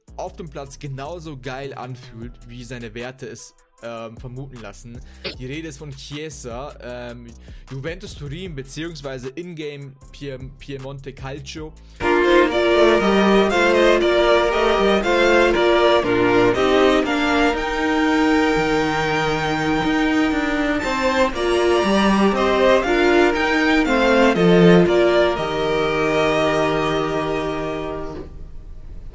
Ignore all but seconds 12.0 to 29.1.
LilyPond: <<
  \new Staff \with { instrumentName = "violin" } { \time 4/4 \tempo 4 = 119 ais'8 c''8 d''4 dis''4 f''8 dis''8 | d''4 dis''4 f''4 d''4 | ais'4 dis''4 f''4 g''4~ | g''1~ |
g''4. a''4 ais''4.~ | ais''8 dis''4 f''4 g''4 f''8~ | f''8 dis''4 d''4 dis''4.~ | dis''1 | }
  \new Staff \with { instrumentName = "violin" } { \time 4/4 f'4 ais'2 c''4 | ais'2 c''4 ais'4 | f'4 g'4 ais'2~ | ais'1~ |
ais'4. c''4 d''4.~ | d''8 c''4 ais'2 c''8~ | c''8 a'4 ais'2~ ais'8~ | ais'1 | }
  \new Staff \with { instrumentName = "viola" } { \time 4/4 d'8 dis'8 f'4 g'4 f'4~ | f'4 g'4 f'2 | d'4 dis'4 d'4 dis'4~ | dis'1~ |
dis'2~ dis'8 f'4 g'8~ | g'4. f'4 dis'4 c'8~ | c'8 f'2 g'4.~ | g'1 | }
  \new Staff \with { instrumentName = "cello" } { \time 4/4 ais4. a8 g4 a4 | ais4 a8 g8 a4 ais4 | ais,4 c'4 ais4 dis'4~ | dis'4 dis2~ dis8 dis'8~ |
dis'8 d'4 c'4 ais4 g8~ | g8 c'4 d'4 dis'4 a8~ | a8 f4 ais4 dis4.~ | dis1 | }
>>